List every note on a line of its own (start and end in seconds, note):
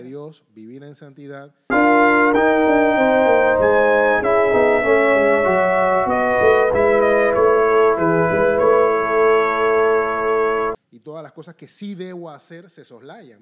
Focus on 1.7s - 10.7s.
1.70 2.34 D4
1.70 2.34 F4
1.70 2.96 A#4
1.70 2.32 F5
2.33 2.65 D#4
2.33 4.23 D#4
2.33 3.58 G5
2.66 2.96 D4
2.96 3.25 C4
2.96 4.19 C5
3.25 3.57 A#3
3.58 4.21 G#3
3.58 4.23 G#5
4.19 4.53 C#4
4.19 4.51 E4
4.19 4.81 G#4
4.19 6.09 E5
4.51 4.84 B3
4.51 4.82 D#4
4.82 5.14 A3
4.82 5.44 C#4
4.82 6.09 C#5
5.14 5.46 G#3
5.44 6.05 F#3
5.44 6.69 F#4
6.05 6.37 B3
6.05 7.65 B4
6.05 6.71 D#5
6.40 6.71 A3
6.72 7.34 G#3
6.72 10.75 E4
6.72 7.00 E5
7.00 7.32 D#5
7.34 7.97 A3
7.34 7.97 C#5
7.66 7.97 A4
7.97 8.28 E3
7.97 8.28 G#4
7.97 8.58 B4
8.29 8.59 G#3
8.29 8.91 B4
8.58 10.75 A3
8.58 10.75 C#5
8.91 10.75 A4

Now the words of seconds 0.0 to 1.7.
Dios, vivir en santidad